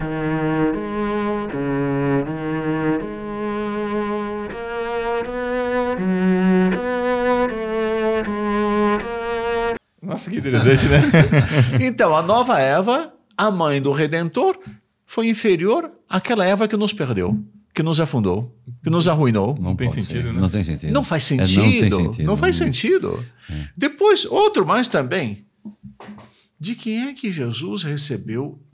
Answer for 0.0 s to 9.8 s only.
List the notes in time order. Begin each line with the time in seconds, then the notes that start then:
0.00 D#3
0.74 G#3
1.52 C#3
2.25 D#3
3.00 G#3
4.50 A#3
5.25 B3
5.97 F#3
6.74 B3
7.49 A3
8.25 G#3
9.00 A#3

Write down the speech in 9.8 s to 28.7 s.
Nossa, que interessante, né? Então, a nova Eva, a mãe do Redentor, foi inferior àquela Eva que nos perdeu, que nos afundou, que nos arruinou. Não tem pode sentido, né? Não tem sentido. Não faz É, sentido. não tem sentido. Não faz sentido. Depois, outro mais também. De quem é que Jesus recebeu